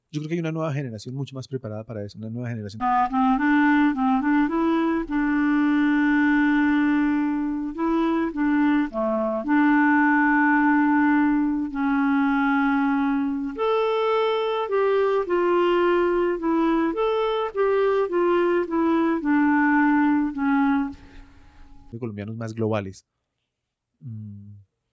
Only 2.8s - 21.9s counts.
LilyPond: \new Staff \with { instrumentName = "clarinet" } { \time 4/4 \tempo 4 = 106 b8 c'8 d'4 c'8 d'8 e'4 | d'1~ | d'8. e'4 d'4 a4 d'16~ | d'2.~ d'8. cis'16~ |
cis'2. a'4~ | a'4 g'4 f'2 | e'4 a'4 g'4 f'4 | e'4 d'2 cis'4 | }